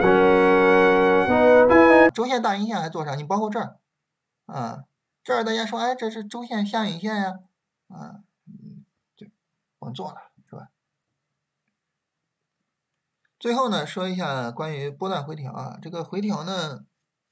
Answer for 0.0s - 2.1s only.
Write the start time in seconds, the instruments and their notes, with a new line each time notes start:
0.00 tuba F#3, trombone C#4, horn A#4, trumpet F#5
1.27 tuba B3, trombone D#4, horn B4
1.68 trombone E4, tuba E4, trumpet G#5
1.90 trombone D#4